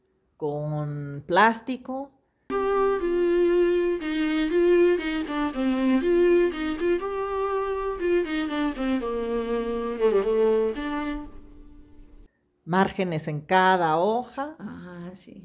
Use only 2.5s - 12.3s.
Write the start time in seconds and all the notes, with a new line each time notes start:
2.50 G4
3.00 F4
4.00 D#4
4.50 F4
4.98 D#4
5.27 D4
5.53 C4
6.01 F4
6.52 D#4
6.80 F4
6.99 G4
8.00 F4
8.25 D#4
8.48 D4
8.76 C4
9.00 A#3
9.99 A3
10.11 G3
10.22 A3
10.75 D4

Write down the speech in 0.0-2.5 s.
con plástico,